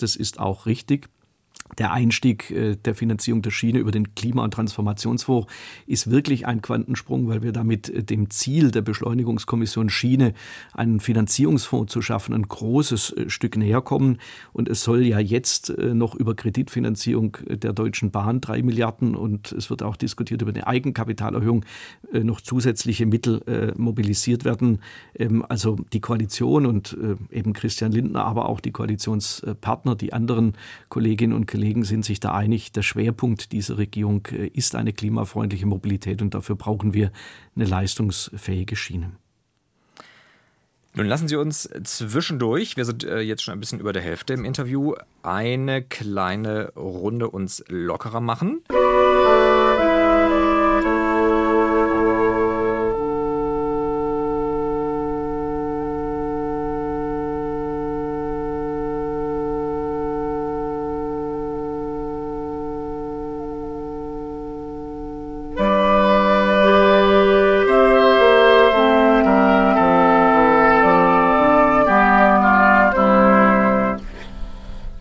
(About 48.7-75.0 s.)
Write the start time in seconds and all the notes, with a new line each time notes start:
48.70 B3 F#4 B4 D5
49.23 A3
49.76 G#3 E4 E5
50.29 D5
50.83 A3 A4 C#5
51.90 A2
52.92 D3 D4 F#5
65.56 G3 B4 D5
66.63 G4
67.65 C4 C5 E5
68.18 A#3
68.71 A3 C4
69.24 G3 A#4
69.74 F3 A4
70.31 E3
70.81 F3 D5
71.36 D3
71.85 G3 B3 G4
72.42 F4
72.91 C3 G3 E4 C5